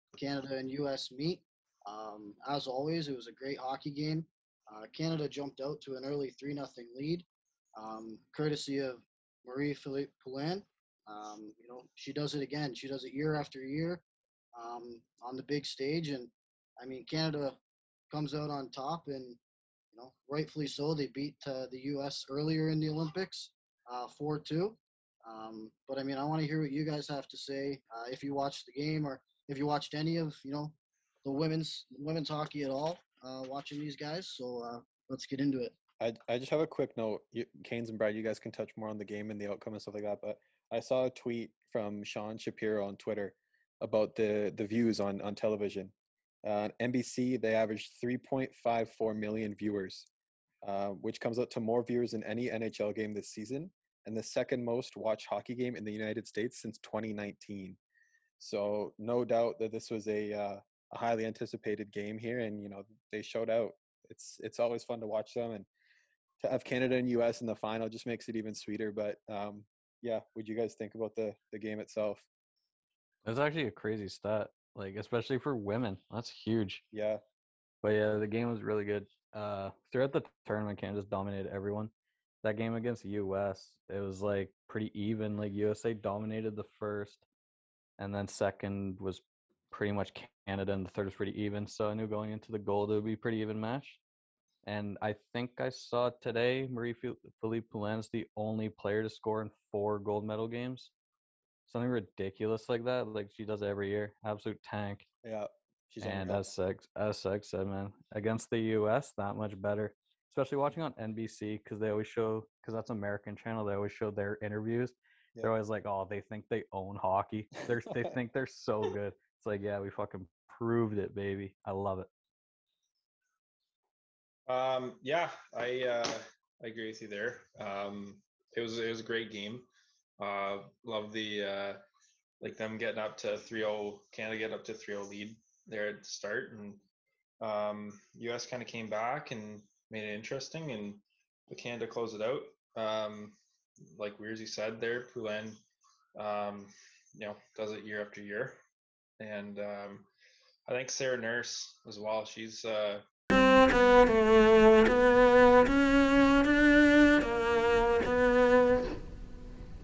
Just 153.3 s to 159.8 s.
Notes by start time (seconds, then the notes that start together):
153.30 C4
153.71 B3
154.07 A3
154.87 B3
155.66 C#4
156.44 D4
157.21 A#3
158.05 B3